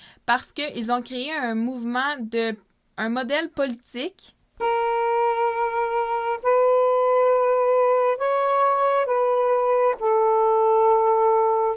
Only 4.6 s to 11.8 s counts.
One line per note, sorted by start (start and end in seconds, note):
4.60 6.39 A#4
6.42 8.17 B4
8.17 9.05 C#5
9.05 9.95 B4
9.99 11.76 A4